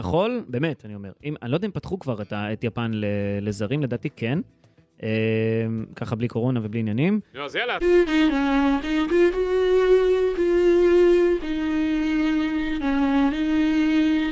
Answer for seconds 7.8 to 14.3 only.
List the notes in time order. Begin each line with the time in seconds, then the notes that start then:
7.81 F4
8.07 D#4
8.29 C#4
8.83 D#4
9.09 F4
9.32 F#4
10.36 F4
11.42 D#4
12.80 C#4
13.32 D#4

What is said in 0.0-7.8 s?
יכול, באמת, אני אומר, אם, אני לא יודע אם פתחו כבר את, את יפן ל, לזרים, לדעתי כן. אה, ככה בלי קורונה ובלי עניינים. לא, אז יאללה,